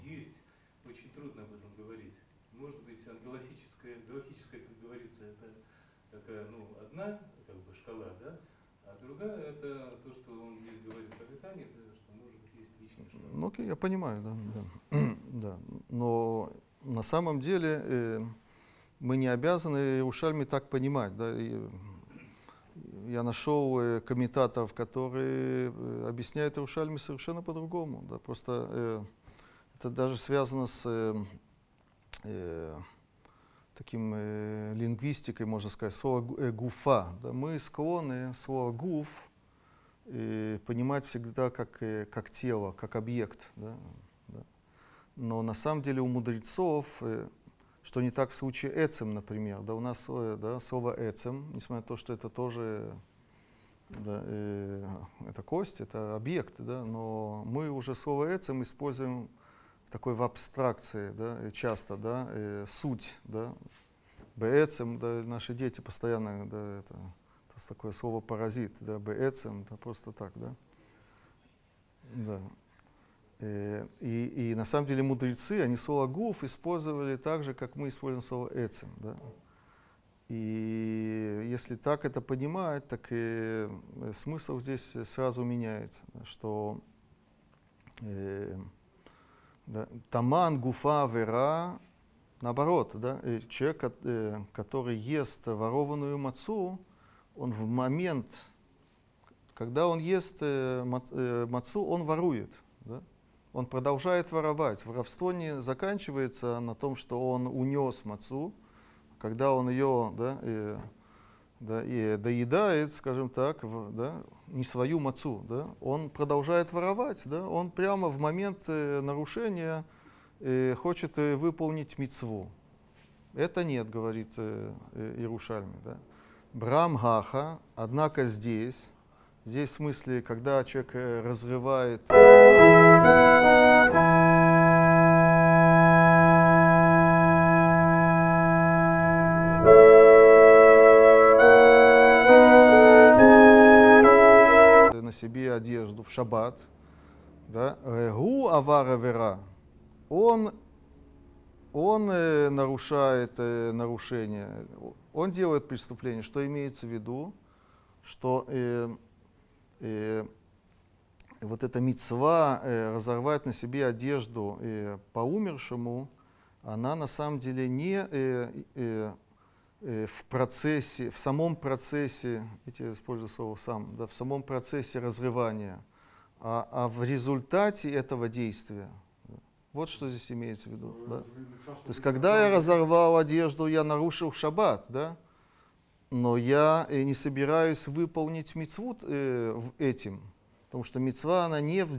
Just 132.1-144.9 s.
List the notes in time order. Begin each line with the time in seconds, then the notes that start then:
132.10 G#3 B3 G#4 E5
132.57 E3 E4
133.00 B3 B4 F#5
133.42 D#4
133.90 E3 E4 G#5
139.63 A3 C#5 E5
141.38 A#3 F#5
142.23 B3 D#4 B4
142.69 A4
143.17 C4 G#4 G#5
144.02 C#4 E4 E5
144.48 A#4